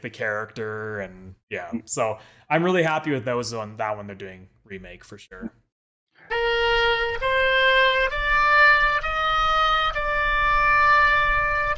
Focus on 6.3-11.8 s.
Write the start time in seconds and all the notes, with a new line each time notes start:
6.30 A#4
7.21 C5
8.10 D5
9.02 D#5
9.94 D5